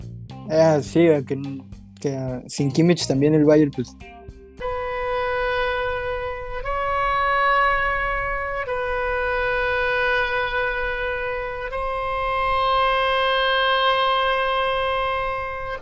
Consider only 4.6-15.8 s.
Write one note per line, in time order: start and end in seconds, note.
4.60 6.63 B4
6.63 8.66 C#5
8.66 11.71 B4
11.71 15.78 C5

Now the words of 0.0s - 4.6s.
Ah, sí, aunque que ah, sin Kimmich también el Bayern pues